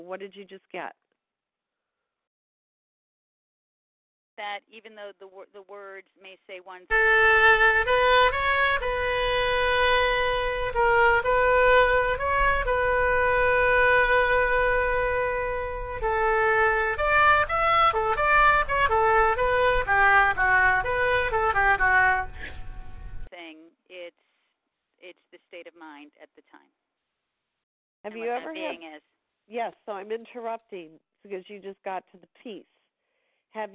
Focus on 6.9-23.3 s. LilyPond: \new Staff \with { instrumentName = "oboe" } { \time 4/4 \tempo 4 = 125 a'2 b'4 cis''4 | b'1 | ais'4 b'2 cis''4 | b'1~ |
b'2. a'4~ | a'4 d''4 e''4 a'8 d''8~ | d''8 cis''8 a'4 b'4 g'4 | fis'4 b'4 a'8 g'8 fis'4 | }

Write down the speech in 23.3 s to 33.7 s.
thing, it's it's the state of mind at the time. Have you ever that had is? Yes, so I'm interrupting because you just got to the piece. Have